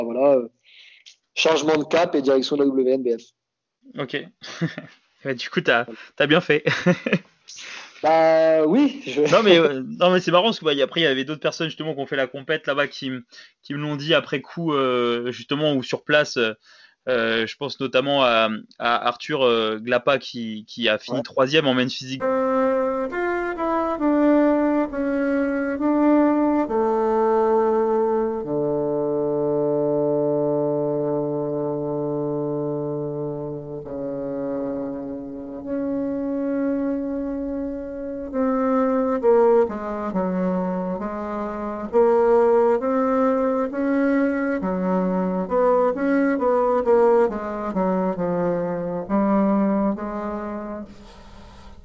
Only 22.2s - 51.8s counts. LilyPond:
\new Staff \with { instrumentName = "bassoon" } { \time 4/4 \tempo 4 = 67 c'4 f'8 e'8 d'4 cis'4 | d'4 a2 d4~ | d1~ | d4 cis2 cis'4~ |
cis'2 c'4 ais8 gis8 | fis4 gis4 ais4 c'4 | cis'4 fis4 b8 cis'8 b8 ais8 | gis8 fis8 f4 g4 gis4 | }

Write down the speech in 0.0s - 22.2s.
voilà, changement de cap et direction de la WNBF. Ok. du coup, tu as, bien fait. bah oui. Non mais, euh, non, mais c'est marrant parce que bah, après, il y avait d'autres personnes justement qui ont fait la compète là-bas qui, qui me l'ont dit après coup, euh, justement, ou sur place. Euh, je pense notamment à, Arthur Glapa qui, qui, a fini troisième en men's physique